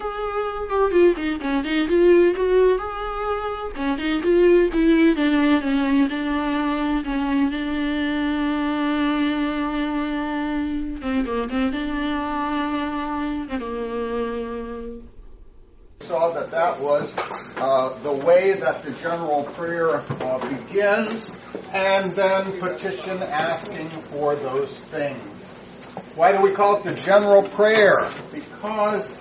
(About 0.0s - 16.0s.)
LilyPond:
\new Staff \with { instrumentName = "viola" } { \time 4/4 \tempo 4 = 128 gis'4. g'8 f'8 dis'8 cis'8 dis'8 | f'4 fis'4 gis'2 | cis'8 dis'8 f'4 e'4 d'4 | cis'4 d'2 cis'4 |
d'1~ | d'2.~ d'8 c'8 | ais8 c'8 d'2.~ | d'8. c'16 ais2. | }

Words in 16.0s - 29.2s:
saw that that was uh, the way that the general prayer uh, begins, and then petition asking for those things. Why do we call it the general prayer? Because